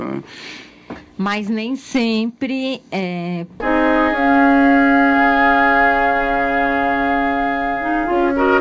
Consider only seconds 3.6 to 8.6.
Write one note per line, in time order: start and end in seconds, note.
3.60 4.12 C4
3.60 4.14 D#4
3.60 8.34 G#4
3.60 4.14 D#5
4.12 5.17 C#4
4.12 7.81 C#4
4.12 8.36 F5
5.17 8.07 C#3
7.81 8.06 D#4
8.06 8.60 C#4
8.06 8.32 F4
8.36 8.60 F#4
8.36 8.60 A#4
8.36 8.60 D#5